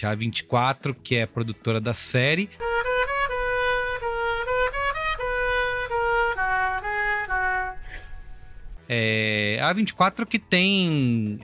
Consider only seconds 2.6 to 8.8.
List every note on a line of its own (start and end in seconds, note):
2.60 2.83 A#4
2.84 3.06 B4
3.06 3.29 C#5
3.29 3.99 B4
4.01 4.46 A#4
4.46 4.69 B4
4.72 4.94 C#5
4.94 5.17 D#5
5.18 5.89 B4
5.89 6.36 A#4
6.36 6.81 F#4
6.81 7.28 G#4
7.28 7.75 F#4